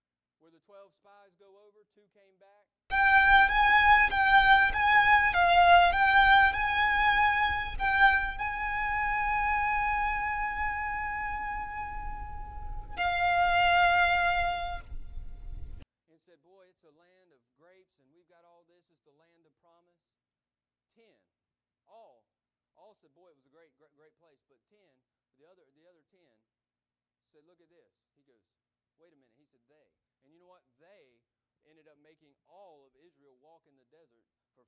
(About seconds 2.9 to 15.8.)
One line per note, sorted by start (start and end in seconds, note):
2.90 3.49 G5
3.49 4.10 G#5
4.10 4.71 G5
4.73 5.34 G#5
5.34 5.92 F5
5.92 6.53 G5
6.53 7.75 G#5
7.78 8.37 G5
8.37 12.96 G#5
12.97 14.80 F5